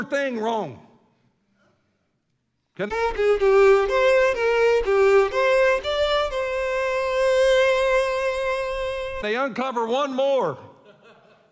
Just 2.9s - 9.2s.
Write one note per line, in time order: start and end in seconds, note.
2.90 3.14 A#4
3.15 3.40 G#4
3.40 3.88 G4
3.88 4.34 C5
4.34 4.83 A#4
4.85 5.31 G4
5.31 5.80 C5
5.83 6.30 D5
6.30 9.22 C5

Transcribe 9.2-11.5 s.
they uncover one more?